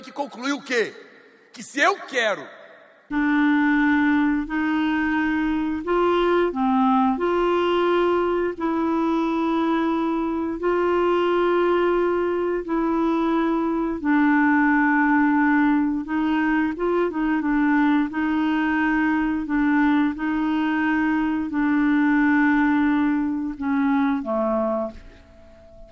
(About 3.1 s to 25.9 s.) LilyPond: \new Staff \with { instrumentName = "clarinet" } { \time 4/4 \tempo 4 = 88 d'2 dis'2 | f'4 c'4 f'2 | e'2. f'4~ | f'2 e'2 |
d'2. dis'4 | f'8 dis'8 d'4 dis'2 | d'4 dis'2 d'4~ | d'2 cis'4 a4 | }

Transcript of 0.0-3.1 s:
que concluir o quê? Que se eu quero